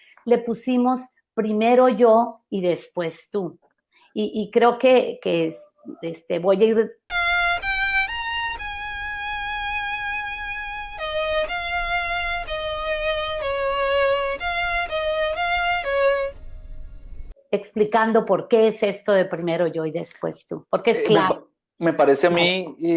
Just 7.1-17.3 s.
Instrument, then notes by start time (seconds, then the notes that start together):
violin
7.10 F5
7.61 G5
8.08 A#5
8.58 G#5
10.98 D#5
11.48 F5
12.47 D#5
13.41 C#5
14.40 F5
14.89 D#5
15.36 F5
15.84 C#5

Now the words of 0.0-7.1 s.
le pusimos primero yo y después tú. Y, creo que, este, voy a ir